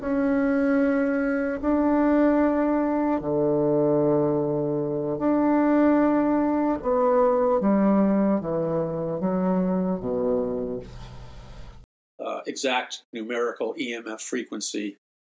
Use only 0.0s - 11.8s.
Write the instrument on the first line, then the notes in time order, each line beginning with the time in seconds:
bassoon
0.00 C#4
1.61 D4
3.20 D3
5.18 D4
6.81 B3
7.60 G3
8.40 E3
9.20 F#3
9.99 B2